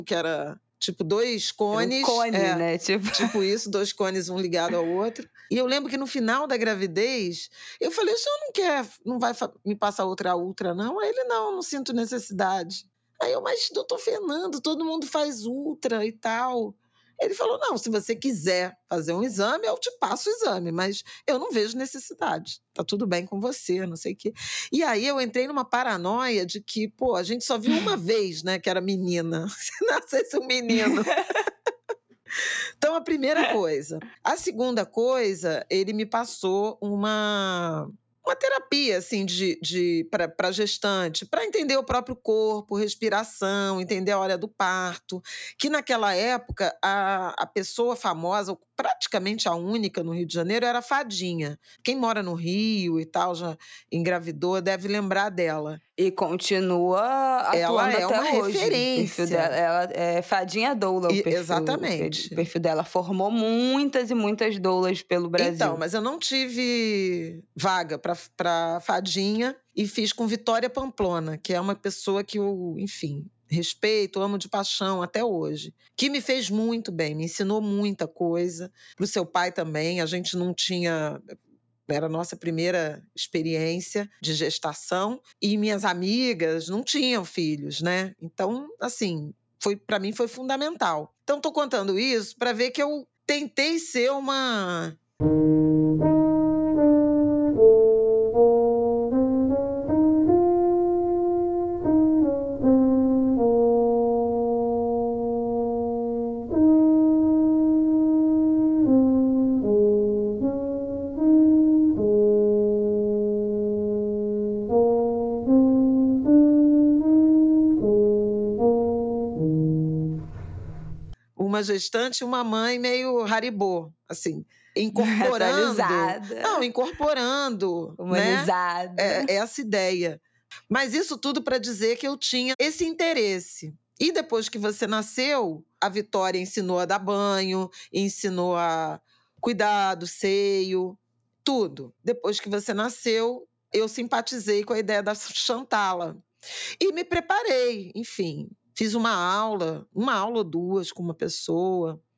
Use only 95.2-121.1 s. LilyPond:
\new Staff \with { instrumentName = "tuba" } { \time 4/4 \tempo 4 = 77 dis4 dis'4 d'4 a4 | ais4 c'8 cis'8 dis'8 f'4.~ | f'8 dis'8 cis'8 c'4 ais4.~ | ais2~ ais8 dis'4.~ |
dis'4. c'4 gis4 cis'8~ | cis'8 dis'4 gis2~ gis8~ | gis4 ais4 c'4 d'4 | dis'4 gis4 ais4 dis4 | }